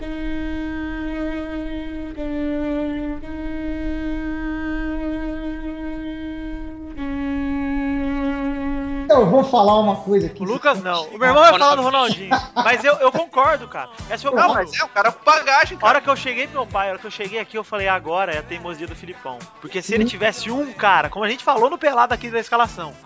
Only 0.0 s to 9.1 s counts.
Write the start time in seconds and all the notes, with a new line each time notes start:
0.00 D#4
2.15 D4
3.21 D#4
6.95 C#4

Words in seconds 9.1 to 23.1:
eu vou falar uma coisa aqui. O Lucas não. O meu irmão vai falar do Ronaldinho. Mas eu, eu concordo, cara. Esse é o Não, mas é um cara com bagagem, A cara. hora que eu cheguei pro meu pai, a hora que eu cheguei aqui, eu falei, agora é a teimosia do Filipão. Porque se ele tivesse um cara, como a gente falou no pelado aqui da escalação,